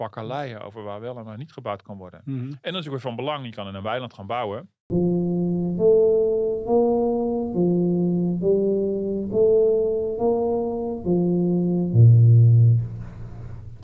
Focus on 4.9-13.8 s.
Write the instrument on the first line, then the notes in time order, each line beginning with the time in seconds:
tuba
4.90 F3
5.77 A3
6.66 A#3
7.54 F3
8.41 G3
9.32 A3
10.18 A#3
11.04 F3
11.93 A#2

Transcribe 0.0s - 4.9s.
bakkeleien over waar wel en waar niet gebouwd kan worden. Mhm. En dat is natuurlijk weer van belang. Je kan in een weiland gaan bouwen.